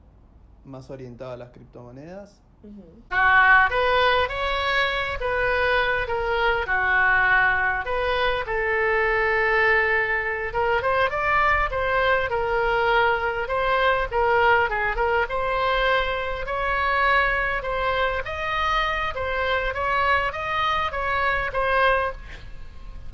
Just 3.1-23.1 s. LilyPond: \new Staff \with { instrumentName = "oboe" } { \time 4/4 \tempo 4 = 101 fis'4 b'4 cis''4. b'8~ | b'4 ais'4 fis'2 | b'4 a'2.~ | a'8 ais'8 c''8 d''4 c''4 ais'8~ |
ais'4. c''4 ais'4 gis'8 | ais'8 c''2 cis''4.~ | cis''8 c''4 dis''4. c''4 | cis''4 dis''4 cis''4 c''4 | }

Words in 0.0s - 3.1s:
más orientado a las criptomonedas